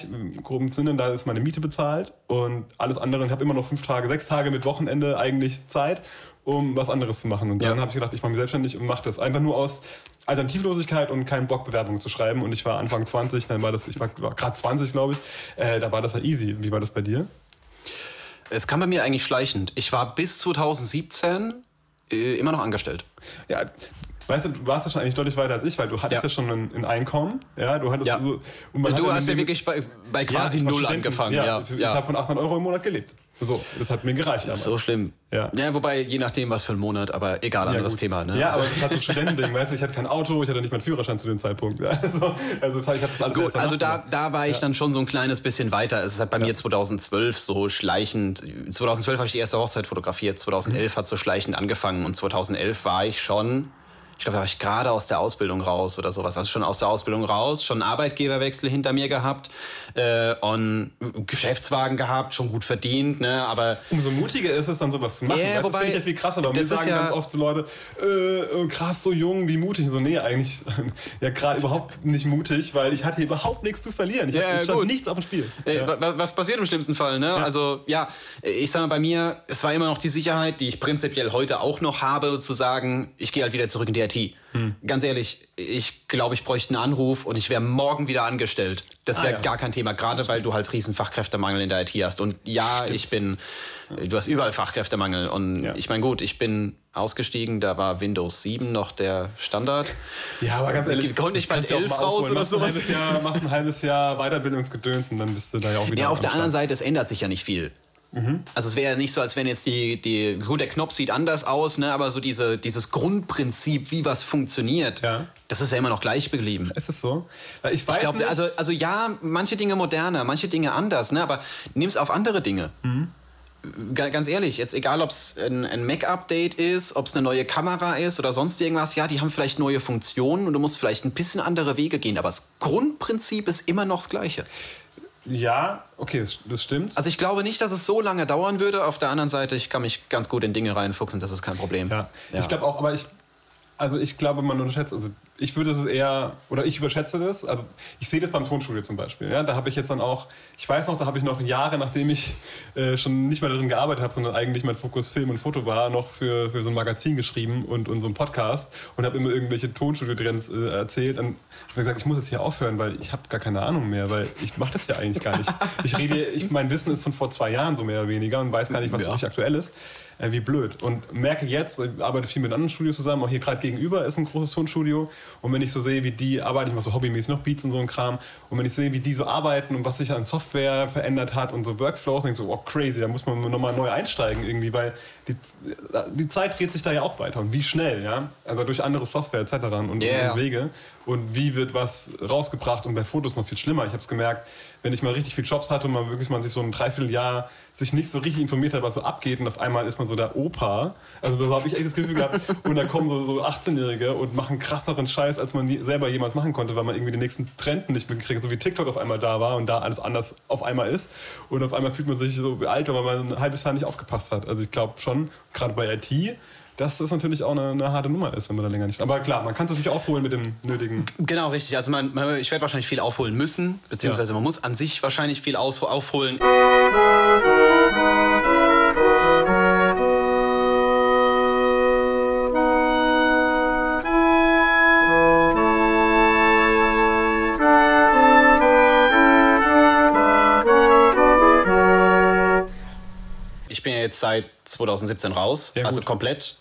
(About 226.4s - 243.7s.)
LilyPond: <<
  \new Staff \with { instrumentName = "oboe" } { \time 4/4 \tempo 4 = 118 dis''4 e''4 fis''2 | e''4 dis''4 cis''4 dis''4~ | dis''1 | fis''2. gis''4~ |
gis''2 a''2~ | a''2 fis''4 a''4 | g''2 fis''4 e''4 | fis''8 e''8 d''4 cis''2 | }
  \new Staff \with { instrumentName = "trumpet" } { \time 4/4 b'2 ais'4 b'4~ | b'8 ais'8 b'4 ais'4 b'4~ | b'1~ | b'1~ |
b'2 cis''2~ | cis''2 a'2 | b'4 a'2 b'4 | cis''4 fis'8 gis'8 ais'2 | }
  \new Staff \with { instrumentName = "saxophone" } { \time 4/4 fis'4 gis'4 fis'8 e'8 dis'4 | e'4 fis'2.~ | fis'1 | dis'2. e'4~ |
e'1~ | e'2 d'2~ | d'4 e'4 d'2 | cis'4 d'8 e'8 fis'2 | }
  \new Staff \with { instrumentName = "bassoon" } { \time 4/4 b4 gis4 dis4 gis4 | cis4 dis8 e8 fis4 b4~ | b1~ | b2. e'4~ |
e'4 e4 a2~ | a2 d'4 c'4 | b4 cis'4 d'4 gis4 | ais4 b4 fis2 | }
>>